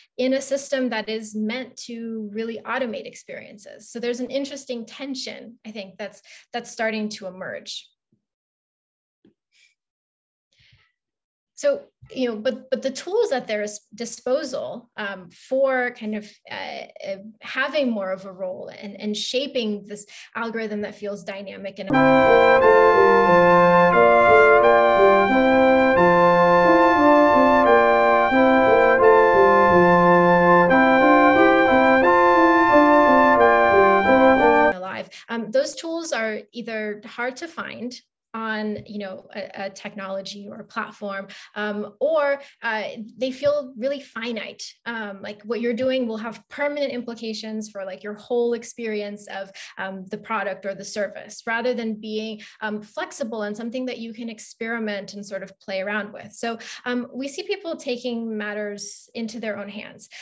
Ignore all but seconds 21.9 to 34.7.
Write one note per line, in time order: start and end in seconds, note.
21.90 22.24 C4
21.90 22.60 E4
21.90 22.93 C5
21.90 22.60 G5
22.26 22.60 A#3
22.61 22.94 A3
22.61 25.30 F4
22.61 23.92 A5
22.93 23.27 G3
22.93 23.26 A#4
23.26 23.93 F3
23.26 23.93 C5
23.92 24.26 A#3
23.92 25.28 D5
23.92 24.59 F5
24.28 24.61 A3
24.61 24.94 A#3
24.61 25.96 G5
24.97 25.28 G3
25.28 25.95 C4
25.28 25.96 E4
25.28 26.96 C5
25.96 26.63 F3
25.96 28.32 F4
25.96 27.65 A5
26.65 26.95 E4
26.95 27.29 D4
26.95 28.31 D5
27.34 27.64 C4
27.64 28.30 A#3
27.64 29.00 G5
28.30 28.64 C4
28.30 28.98 E4
28.30 32.68 C5
28.66 28.99 A#3
28.98 29.33 A3
28.98 30.67 F4
28.98 30.69 A5
29.34 29.67 G3
29.69 30.69 F3
30.69 31.00 C4
30.69 31.00 E4
30.69 32.03 G5
31.00 31.34 D4
31.00 31.34 F4
31.34 31.68 E4
31.34 31.66 G4
31.66 32.01 C4
31.66 31.99 E4
32.01 32.34 F4
32.01 34.03 F4
32.01 33.38 A5
32.34 32.68 E4
32.68 33.05 D4
32.68 34.03 D5
33.06 33.36 C4
33.36 33.70 A#3
33.36 34.72 G5
33.71 34.05 G3
34.03 34.40 C4
34.03 34.37 E4
34.03 34.38 C5
34.38 34.72 A#3
34.38 34.72 D4
34.38 34.72 D5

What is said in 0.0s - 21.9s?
in a system that is meant to really automate experiences. So there's an interesting tension, I think, that's that's starting to emerge. So you know but but the tools at their disposal um, for kind of uh, uh, having more of a role and, and shaping this algorithm that feels dynamic and